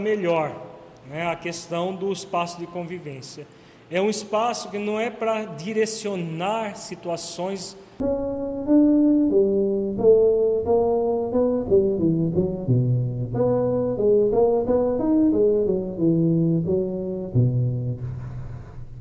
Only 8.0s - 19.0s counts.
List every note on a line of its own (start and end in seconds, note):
8.00 8.66 C#4
8.66 9.30 D4
9.30 9.96 G3
9.98 10.64 A3
10.65 11.32 A#3
11.32 11.65 B3
11.68 11.98 G3
11.98 12.32 E3
12.34 12.67 F#3
12.67 13.33 B2
13.34 13.97 B3
13.97 14.31 G#3
14.32 14.65 A#3
14.66 14.98 B3
14.98 15.32 D#4
15.32 15.66 G#3
15.66 15.97 F#3
15.97 16.64 E3
16.66 17.32 F#3
17.34 18.00 B2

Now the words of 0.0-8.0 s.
melhor né, a questão do espaço de convivência. É um espaço que não é para direcionar situações